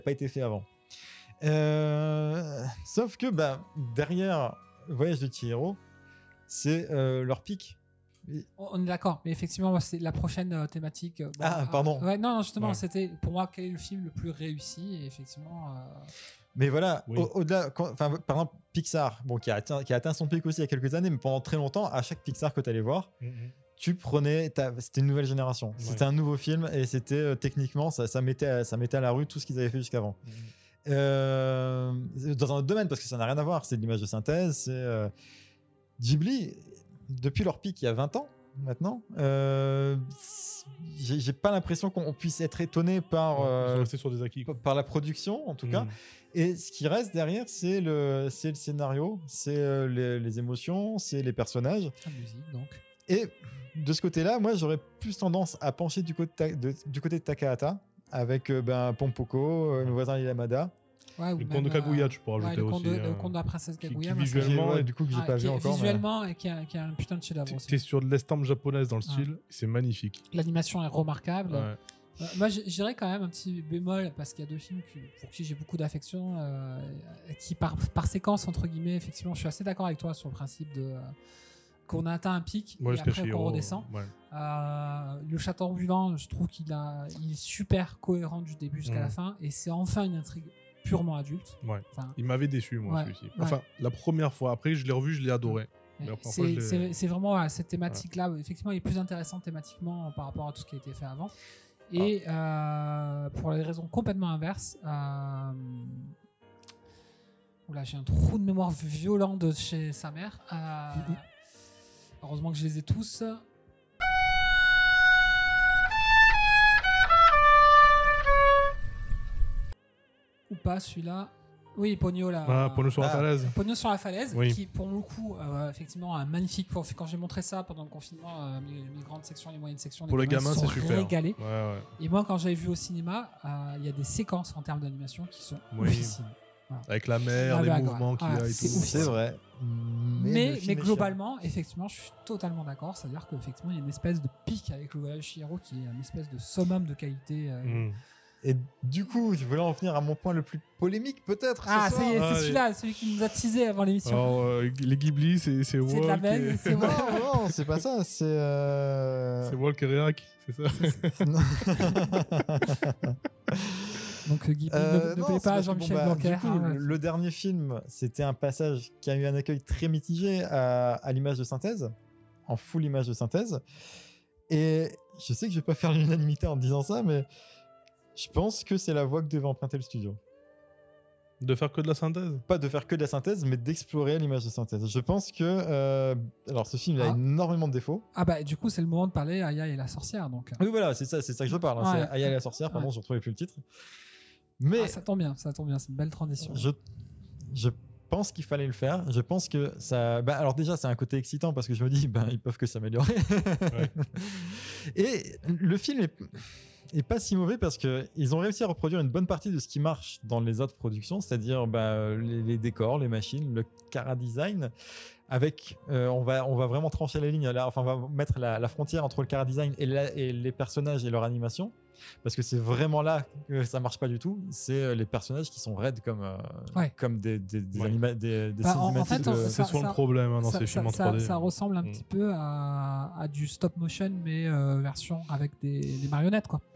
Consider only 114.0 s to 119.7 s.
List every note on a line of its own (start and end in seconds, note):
114.00 115.89 F#5
115.90 116.33 A5
116.33 116.81 G#5
116.83 117.06 F#5
117.08 117.31 E5
117.31 118.24 D5
118.24 118.71 C#5